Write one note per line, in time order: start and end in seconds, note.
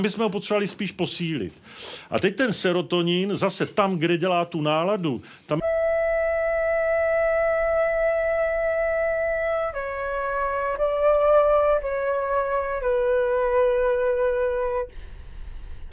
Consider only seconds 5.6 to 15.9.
5.60 9.73 E5
9.73 10.77 C#5
10.77 11.81 D5
11.81 12.81 C#5
12.81 14.88 B4